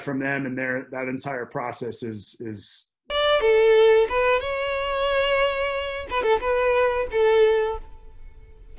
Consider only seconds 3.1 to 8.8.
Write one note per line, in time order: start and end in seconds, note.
3.10 3.40 D5
3.40 4.07 A4
4.08 4.40 B4
4.40 6.07 C#5
6.10 6.23 B4
6.23 6.39 A4
6.40 7.07 B4
7.11 7.78 A4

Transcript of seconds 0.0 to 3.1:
from them and their that entire process is is